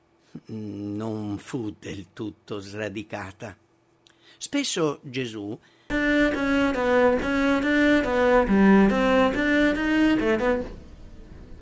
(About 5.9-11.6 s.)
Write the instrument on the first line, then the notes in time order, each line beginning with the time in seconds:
cello
5.90 D4
6.34 C#4
6.74 B3
7.22 C#4
7.62 D4
8.04 B3
8.48 G3
8.90 C4
9.34 D4
9.75 D#4
10.19 A3
10.39 B3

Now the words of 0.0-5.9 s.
non fu del tutto sradicata. Spesso Gesù,